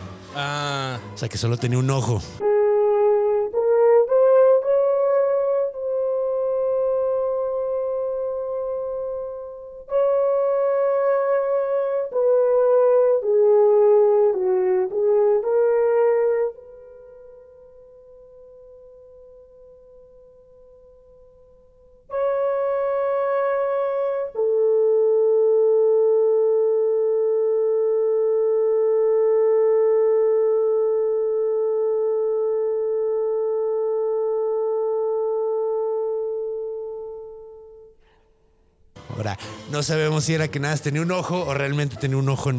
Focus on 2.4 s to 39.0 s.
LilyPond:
\new Staff \with { instrumentName = "horn" } { \time 4/4 \tempo 4 = 54 gis'4 ais'8 c''8 cis''4 c''4~ | c''2~ c''8. cis''4~ cis''16~ | cis''8. b'4 gis'4 fis'8 gis'8 ais'16~ | ais'8. b'2.~ b'16~ |
b'4.~ b'16 cis''2 a'16~ | a'1~ | a'1~ | a'1 | }